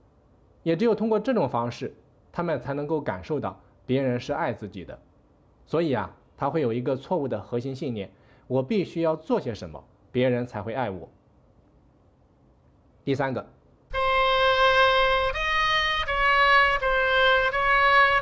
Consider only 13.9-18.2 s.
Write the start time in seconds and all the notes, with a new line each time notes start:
13.93 C5
15.33 D#5
16.07 C#5
16.81 C5
17.51 C#5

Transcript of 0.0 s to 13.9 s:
也只有通过这种方式，他们才能够感受到别人是爱自己的。所以啊，他会有一个错误的核心信念：我必须要做些什么。别人才会爱我。第三个，